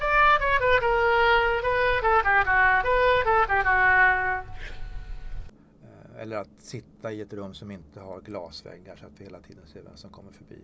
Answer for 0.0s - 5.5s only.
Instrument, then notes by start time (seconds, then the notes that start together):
oboe
0.00 D5
0.40 C#5
0.60 B4
0.81 A#4
1.62 B4
2.02 A4
2.24 G4
2.45 F#4
2.84 B4
3.24 A4
3.48 G4
3.64 F#4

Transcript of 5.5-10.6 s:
Eh, eller att sitta i ett rum som inte har glasväggar så att vi hela tiden ser vem som kommer förbi.